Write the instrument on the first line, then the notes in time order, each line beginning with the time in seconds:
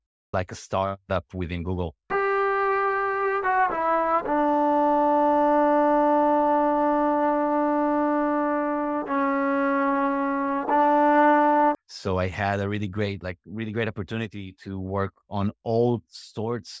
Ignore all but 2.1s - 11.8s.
trombone
2.10 G4
3.43 F#4
3.70 E4
4.25 D4
9.06 C#4
10.69 D4